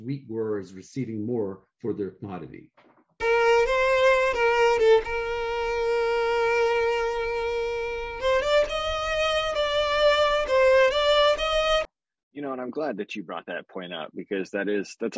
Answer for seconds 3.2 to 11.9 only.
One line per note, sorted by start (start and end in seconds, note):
3.20 3.65 A#4
3.65 4.33 C5
4.33 4.78 A#4
4.78 5.01 A4
5.04 8.20 A#4
8.20 8.42 C5
8.42 8.64 D5
8.69 9.55 D#5
9.55 10.45 D5
10.47 10.90 C5
10.90 11.36 D5
11.38 11.83 D#5